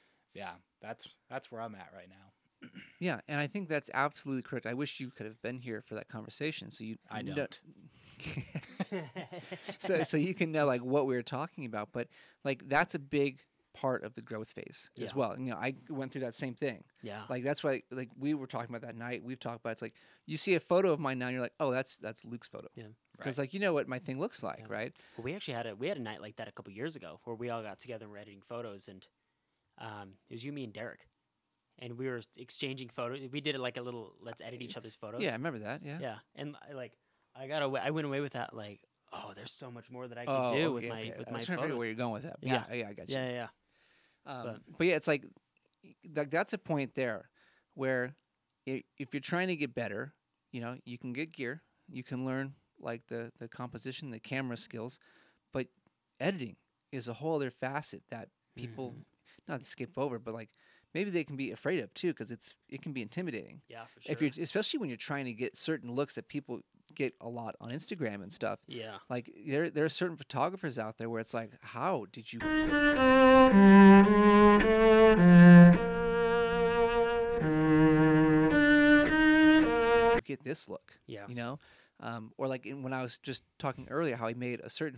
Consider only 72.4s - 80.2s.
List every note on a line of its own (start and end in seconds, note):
72.41 72.69 D#4
72.69 72.96 D4
72.96 73.51 C4
73.51 74.04 G3
74.04 74.60 G#3
74.62 75.17 A3
75.17 75.73 F3
75.75 77.41 A#3
77.41 78.51 D#3
78.51 79.06 D4
79.08 79.62 D#4
79.62 80.18 A#3